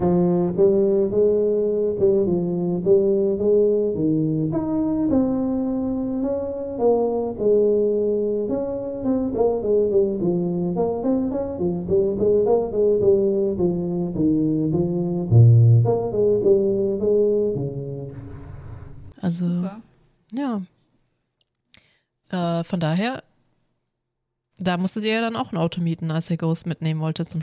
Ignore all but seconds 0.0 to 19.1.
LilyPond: \new Staff \with { instrumentName = "tuba" } { \time 4/4 \tempo 4 = 106 f4 g4 gis4. g8 | f4 g4 gis4 dis4 | dis'4 c'2 cis'4 | ais4 gis2 cis'4 |
c'8 ais8 gis8 g8 f4 ais8 c'8 | cis'8 f8 g8 gis8 ais8 gis8 g4 | f4 dis4 f4 ais,4 | ais8 gis8 g4 gis4 cis4 | }